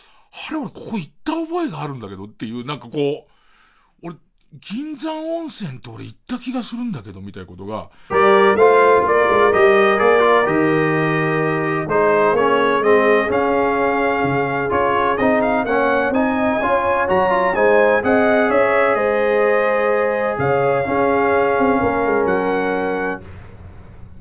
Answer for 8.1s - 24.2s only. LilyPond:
<<
  \new Staff \with { instrumentName = "trumpet" } { \time 4/4 \tempo 4 = 127 d''4 f''4 d''4 dis''4 | d''4 dis''2. | c''4 cis''4 dis''4 f''4~ | f''2 cis''4 dis''8 f''8 |
fis''4 gis''2 ais''4 | gis''4 fis''4 e''4 dis''4~ | dis''2 f''2~ | f''2 fis''2 | }
  \new Staff \with { instrumentName = "horn" } { \time 4/4 ais'4 c''4 ais'2~ | ais'1 | gis'1~ | gis'1 |
cis''4 dis''4 cis''2 | c''4 dis''4 cis''4 c''4~ | c''2 cis''4 gis'4~ | gis'4 ais'2. | }
  \new Staff \with { instrumentName = "trombone" } { \time 4/4 g'4 f'2 g'4 | gis'8 f'8 g'2. | dis'4 cis'4 c'4 cis'4~ | cis'2 f'4 dis'4 |
cis'4 dis'4 f'4 fis'8 f'8 | dis'4 gis'2.~ | gis'2. cis'4~ | cis'1 | }
  \new Staff \with { instrumentName = "tuba" } { \time 4/4 g4 a4 ais8 gis8 g4 | ais4 dis2. | gis4 ais4 gis4 cis'4~ | cis'4 cis4 cis'4 c'4 |
ais4 c'4 cis'4 fis4 | gis4 c'4 cis'4 gis4~ | gis2 cis4 cis'4~ | cis'8 c'8 ais8 gis8 fis2 | }
>>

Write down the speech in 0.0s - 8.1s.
あれ俺ここ行った覚えがあるんだけどっていう、なんかこう、俺、銀山温泉って俺行った気がするんだけど、みたいなことが、